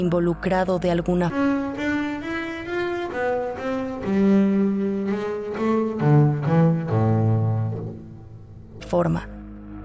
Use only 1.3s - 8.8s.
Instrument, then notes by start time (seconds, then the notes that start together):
double bass
1.30 C#4
1.77 D4
2.21 E4
2.65 F4
3.12 B3
3.58 C4
4.03 G3
5.11 G#3
5.57 A3
6.00 D3
6.45 E3
6.89 A2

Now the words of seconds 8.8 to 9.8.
forma.